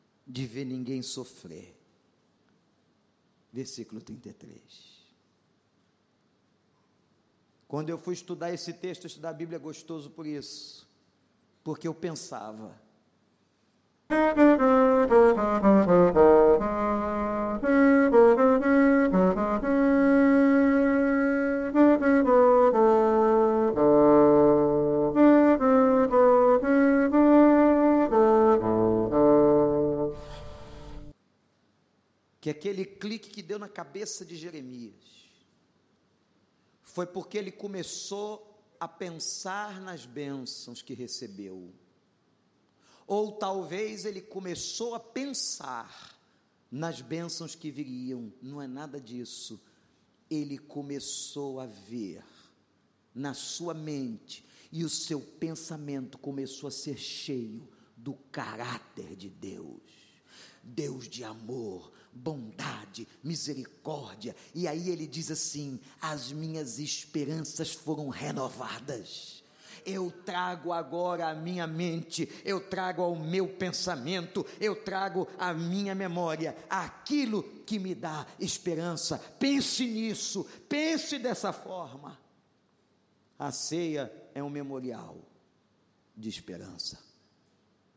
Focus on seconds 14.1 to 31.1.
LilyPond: \new Staff \with { instrumentName = "bassoon" } { \time 4/4 \tempo 4 = 120 dis'8 d'8 c'4 ais8 gis8 g8 f8 | dis4 gis2 cis'4 | ais8 c'8 cis'4 fis8 gis8 cis'4~ | cis'2.~ cis'16 d'8 cis'16~ |
cis'16 b4 a2 d8.~ | d2 d'4 c'4 | b4 cis'4 d'2 | a4 a,4 d2 | }